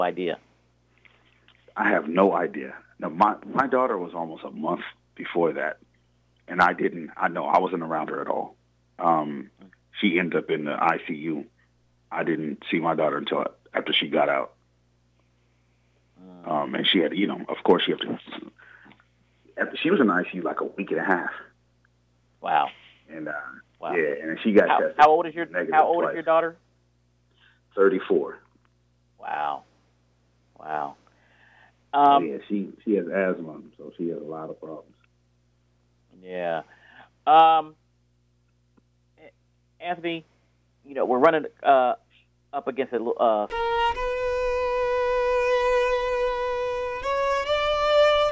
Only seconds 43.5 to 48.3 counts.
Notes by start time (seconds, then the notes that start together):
43.50 A#4
43.95 B4
47.03 C#5
47.45 D5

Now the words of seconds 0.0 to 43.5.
idea? I have no idea. No, my my daughter was almost a month before that, and I didn't. I know I wasn't around her at all. Um, she ended up in the ICU. I didn't see my daughter until after she got out. Um, and she had, you know, of course, she had to. After she was in the ICU like a week and a half. Wow. And uh, wow. yeah, and she got how, tested. How old is your How old twice. is your daughter? Thirty-four. Wow. Wow. Um, yeah, she she has asthma, so she has a lot of problems. Yeah. Um, Anthony, you know we're running uh, up against a, uh,